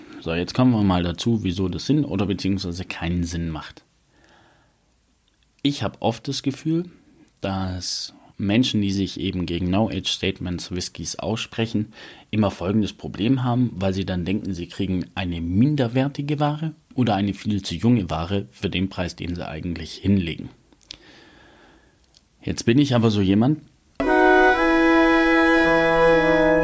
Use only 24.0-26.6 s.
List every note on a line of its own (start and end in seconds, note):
24.00 24.53 D#4
24.00 24.55 F#4
24.00 26.63 B4
24.07 24.56 F#5
24.53 25.58 E4
24.53 26.11 E4
24.53 26.63 G#5
25.63 26.63 E3
26.11 26.63 D#4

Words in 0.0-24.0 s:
So, jetzt kommen wir mal dazu, wieso das Sinn oder beziehungsweise keinen Sinn macht. Ich habe oft das Gefühl, dass Menschen, die sich eben gegen No-Age-Statements Whiskys aussprechen, immer folgendes Problem haben, weil sie dann denken, sie kriegen eine minderwertige Ware oder eine viel zu junge Ware für den Preis, den sie eigentlich hinlegen. Jetzt bin ich aber so jemand,